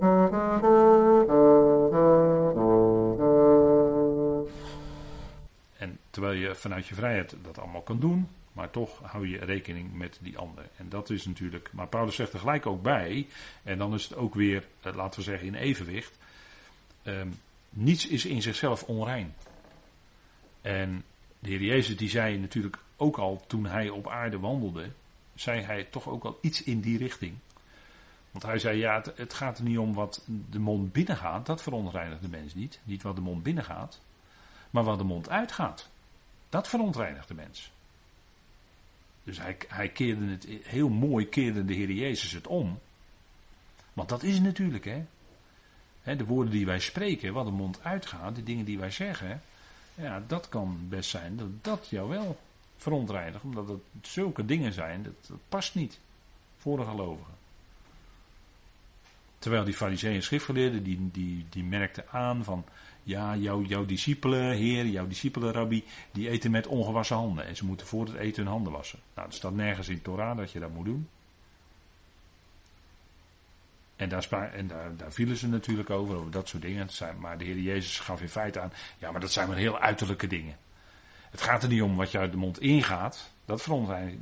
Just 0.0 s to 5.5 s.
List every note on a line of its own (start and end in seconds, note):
0.00 0.30 F#3
0.30 0.60 G#3
0.60 1.24 A3
1.27 1.90 D3
1.90 2.53 E3
2.53 3.16 A2
3.16 4.44 D3